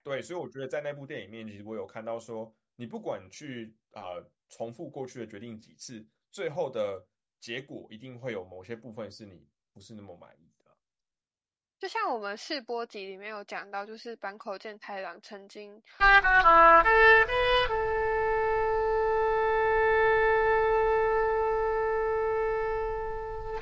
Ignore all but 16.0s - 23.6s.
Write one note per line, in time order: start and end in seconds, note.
16.00 16.21 G4
16.23 16.43 F#4
16.43 16.84 E4
16.84 17.26 A4
17.28 17.68 B4
17.68 23.60 A4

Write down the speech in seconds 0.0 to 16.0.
对，所以我觉得在那部电影面，其实我有看到说，你不管去啊重复过去的决定几次，最后的结果一定会有某些部分是你不是那么满意。就像我们试播集里面有讲到，就是坂口健太郎曾经